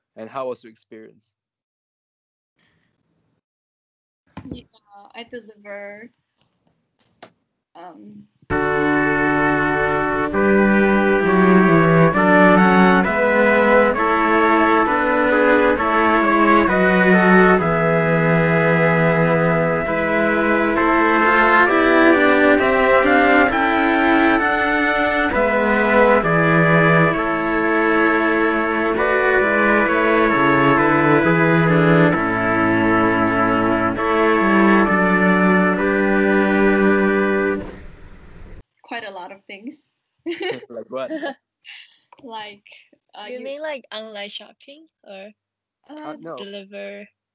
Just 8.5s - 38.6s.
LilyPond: <<
  \new Staff \with { instrumentName = "trumpet" } { \time 4/4 \tempo 4 = 66 a'2 b'4 cis''4 | d''8 fis''8 e''4 cis''4 b'4 | cis''4 dis''4 e''2~ | e''4. c''4 d''4 e''8 |
f''8 g''4 fis''4 e''4 d''8~ | d''8 cis''2 d''4 cis''8~ | cis''8 b'4 a'2~ a'8 | cis''4 d''4 b'2 | }
  \new Staff \with { instrumentName = "trumpet" } { \time 4/4 fis'2 g'2 | a'4 b'4 a'4. gis'8 | a'8 cis''8 b'8 a'8 gis'2~ | gis'8 b'4 a'4 g'4.~ |
g'8 a'2 b'4 gis'8~ | gis'8 a'2 b'4. | a'4 gis'4 e'2 | a'2 g'2 | }
  \new Staff \with { instrumentName = "cello" } { \time 4/4 d'2. e'4 | d'8 cis'8 b4 e'4 d'4 | e'4 fis'4 b2~ | b8 e'4. f'8 e'8 d'8 c'8 |
d'8 e'4 d'4 b4 e'8~ | e'2~ e'8 fis'8 e'4~ | e'4. d'8 cis'2 | e'4 d'2. | }
  \new Staff \with { instrumentName = "cello" } { \time 4/4 d2 g4 fis8 e8 | fis4 gis4 a4 b4 | a8 gis8 fis4 e2~ | e8 gis4 a4 b4 c'8~ |
c'8 cis'4 d'4 gis4 e8~ | e8 a2~ a8 gis8 a8 | cis8 d8 e4 a,2 | a8 g8 fis4 g2 | }
>>